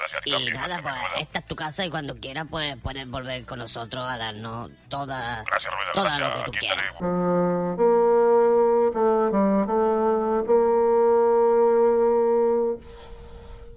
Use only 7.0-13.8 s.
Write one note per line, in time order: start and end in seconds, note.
7.00 7.76 F3
7.76 8.92 A#3
8.93 9.31 A3
9.31 9.66 G3
9.66 10.43 A3
10.46 12.77 A#3